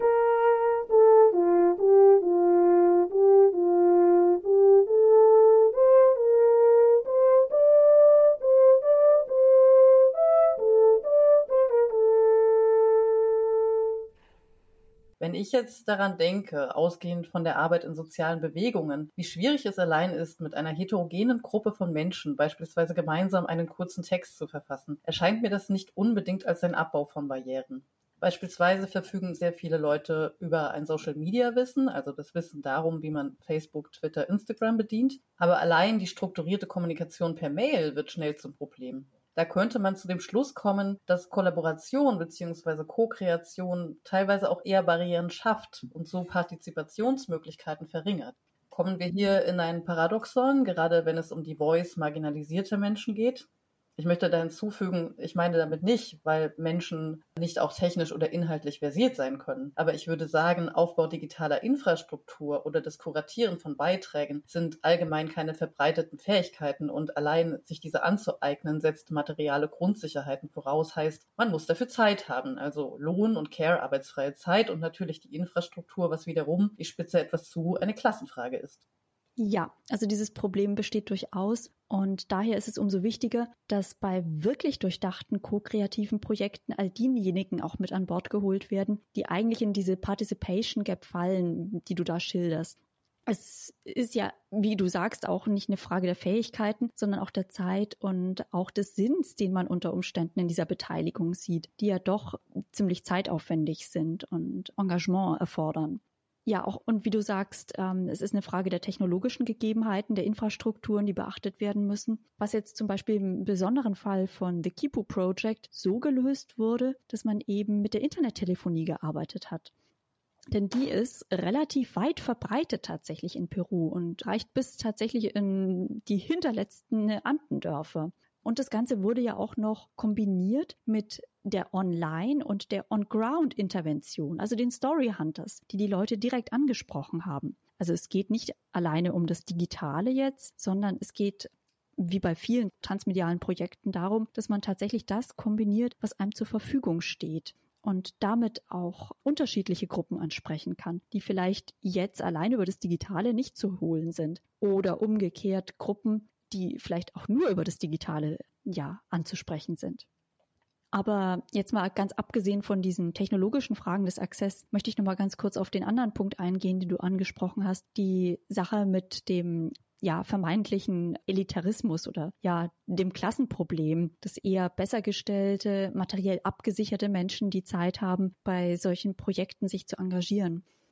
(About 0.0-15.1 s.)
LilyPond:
\new Staff \with { instrumentName = "horn" } { \time 4/4 \tempo 4 = 136 ais'2 a'4 f'4 | g'4 f'2 g'4 | f'2 g'4 a'4~ | a'4 c''4 ais'2 |
c''4 d''2 c''4 | d''4 c''2 e''4 | a'4 d''4 c''8 ais'8 a'4~ | a'1 | }